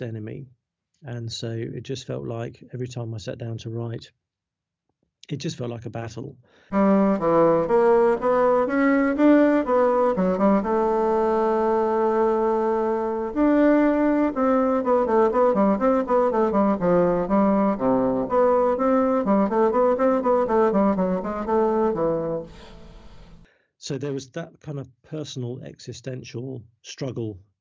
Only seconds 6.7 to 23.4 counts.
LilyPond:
\new Staff \with { instrumentName = "bassoon" } { \time 4/4 \tempo 4 = 122 g4 e4 ais4 b4 | cis'4 d'4 b4 fis8 g8 | a1~ | a4. d'2 c'8~ |
c'8 b8 a8 b8 g8 c'8 b8 a8 | g8 f4 g4 c4 b8~ | b8 c'4 g8 a8 b8 c'8 b8 | a8 g8 fis8 gis8 a4 e4 | }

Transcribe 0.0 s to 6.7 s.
enemy, and so it just felt like every time I sat down to write, it just felt like a battle